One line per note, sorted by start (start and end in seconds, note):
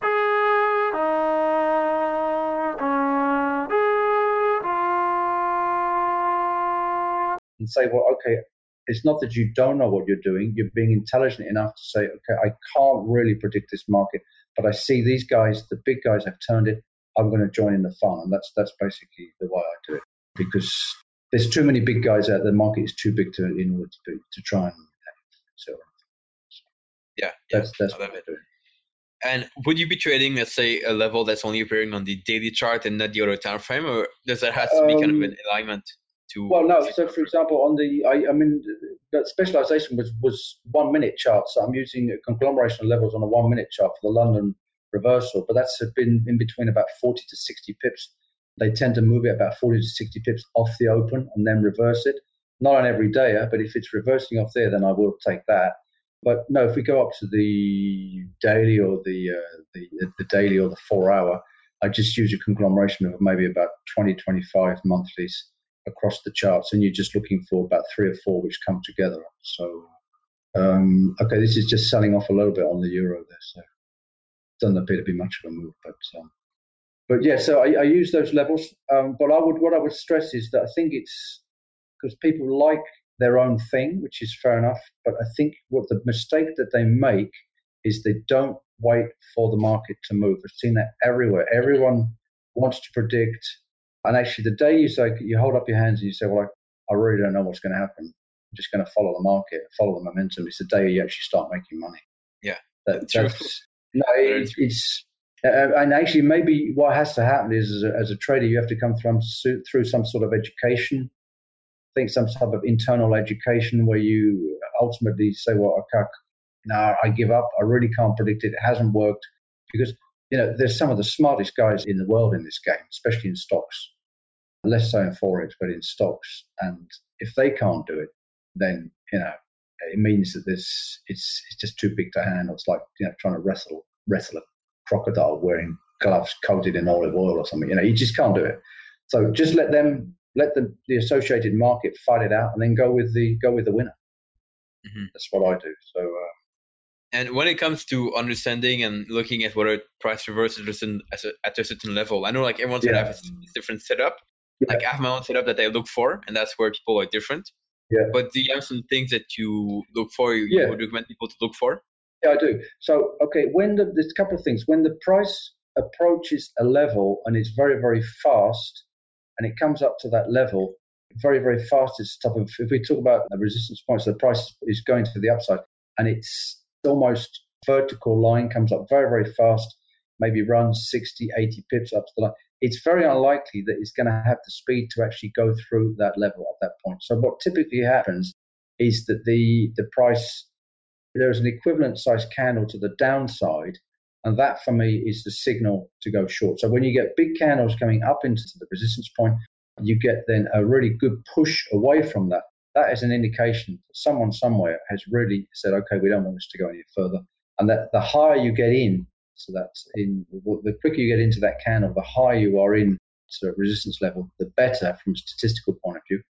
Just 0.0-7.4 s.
0.02 0.93 G#4
0.93 2.77 D#4
2.79 3.69 C#4
3.69 4.62 G#4
4.62 7.38 F4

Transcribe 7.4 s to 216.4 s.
and say, well, okay, it's not that you don't know what you're doing. You're being intelligent enough to say, okay, I can't really predict this market, but I see these guys, the big guys have turned it. I'm going to join in the fun. And that's, that's basically the way I do it because there's too many big guys out there. The market is too big to, in order to, be, to try and so yeah, that's, that's what I'm doing. And would you be trading, let's say, a level that's only appearing on the daily chart and not the other time frame, or does that have to be um, kind of an um, alignment to? Well, no. So, for example, on the, I, I mean, the specialization was was one minute charts. So I'm using a conglomeration of levels on a one minute chart for the London reversal, but that's been in between about 40 to 60 pips. They tend to move it about 40 to 60 pips off the open and then reverse it. Not on every day, but if it's reversing off there, then I will take that. But no, if we go up to the daily or the, uh, the, the daily or the four hour, I just use a conglomeration of maybe about 20, 25 monthlies across the charts, and you're just looking for about three or four which come together. So, um, okay, this is just selling off a little bit on the euro there, so doesn't appear to be much of a move, but um, but yeah. So I, I use those levels, um, but I would what I would stress is that I think it's because people like their own thing, which is fair enough. But I think what the mistake that they make is they don't wait for the market to move. I've seen that everywhere. Everyone wants to predict. And actually, the day you say, you hold up your hands and you say, well, I, I really don't know what's going to happen. I'm just going to follow the market, follow the momentum. It's the day you actually start making money. Yeah. That, that's, no, it, it's, uh, and actually, maybe what has to happen is, as a, as a, trader, you have to come through, through some sort of education think some type of internal education where you ultimately say, well, okay, now I give up. I really can't predict it. It hasn't worked because, you know, there's some of the smartest guys in the world in this game, especially in stocks. Less so in Forex, but in stocks. And if they can't do it, then, you know, it means that this it's it's just too big to handle. It's like, you know, trying to wrestle wrestle a crocodile wearing gloves coated in olive oil or something. You know, you just can't do it. So just let them let the, the associated market fight it out, and then go with the go with the winner. Mm-hmm. That's what I do. So. Uh, and when it comes to understanding and looking at what whether price reverses at a certain level, I know like everyone's yeah. gonna have a different setup. Yeah. Like I have my own setup that I look for, and that's where people are different. Yeah. But do you have some things that you look for? You Yeah. would recommend people to look for? Yeah, I do. So, okay, when the, there's a couple of things. When the price approaches a level and it's very, very fast, and it comes up to that level very, very fast, it's type of, if we talk about the resistance points, the price is going to the upside, and it's almost vertical line comes up very, very fast, maybe runs 60, 80 pips up to the line. It's very unlikely that it's going to have the speed to actually go through that level at that point. So, what typically happens is that the the price there's an equivalent size candle to the downside, and that for me is the signal to go short. So when you get big candles coming up into the resistance point, you get then a really good push away from that. That is an indication that someone somewhere has really said, okay, we don't want this to go any further. And that the higher you get in, so that's in the quicker you get into that candle, the higher you are in to resistance level, the better from a statistical point of view.